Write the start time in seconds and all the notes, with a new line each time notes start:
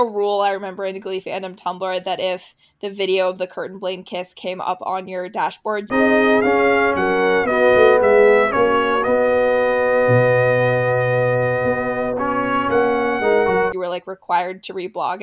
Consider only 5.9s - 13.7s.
5.90 C4 D#4 G#4 D#5
6.41 C#4 F5
6.95 F#3 A#4 F#5
7.43 B3 F#4 D#5
7.75 A3
8.00 G#3 G#4 E5
8.49 A#3 C#4 F#4 C#5
9.03 B3 D#5
10.07 B2
11.64 B3
12.17 C#4 C#5
12.68 A#3 F#5
13.20 G#3 D#4 A#4
13.46 F#3 F#4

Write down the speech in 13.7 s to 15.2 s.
you were like required to reblog